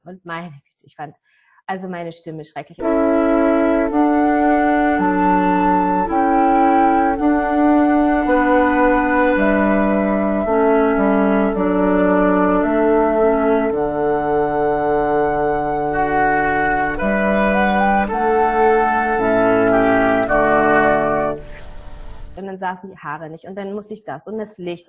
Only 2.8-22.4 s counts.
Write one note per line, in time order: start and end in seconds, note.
2.80 3.90 C#4
2.80 3.89 E4
2.80 8.26 A4
2.80 3.89 E5
3.90 6.05 D4
3.90 4.98 D4
3.90 4.99 F#5
4.98 6.07 F#3
4.98 6.08 A5
6.05 7.18 C#4
6.05 7.14 E4
6.05 7.16 G5
7.16 10.45 D4
7.16 8.25 D4
7.16 9.34 F#5
8.25 9.34 B3
8.25 10.45 B4
9.36 10.45 G3
9.36 11.54 E5
10.45 10.96 A3
10.45 11.55 C#4
10.45 15.90 A4
10.96 11.51 G3
11.54 12.63 F#3
11.54 13.19 D4
11.54 12.62 D5
12.62 13.70 A3
12.62 13.72 E5
13.19 13.72 C#4
13.70 16.98 D3
13.70 19.18 D4
13.70 16.99 F#5
15.90 16.97 F#4
16.97 18.10 G3
16.97 18.06 B4
16.97 17.53 E5
17.53 17.79 F#5
17.79 18.06 G5
18.07 19.17 A3
18.07 19.71 A4
18.07 19.19 F#5
19.17 20.26 A2
19.17 20.26 C#4
19.17 20.27 E5
19.71 20.25 G4
20.26 21.37 D3
20.26 21.35 A3
20.26 21.37 F#4
20.26 21.36 D5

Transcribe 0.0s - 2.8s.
Und meine Güte, ich fand also meine Stimme schrecklich.